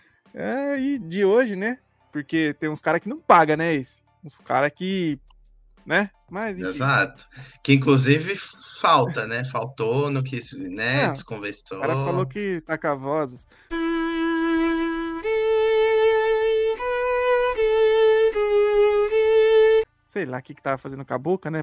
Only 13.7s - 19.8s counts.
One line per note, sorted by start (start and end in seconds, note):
13.70 15.22 E4
15.22 16.76 A4
16.78 17.55 B4
17.55 18.32 A4
18.33 19.10 G#4
19.11 19.84 A4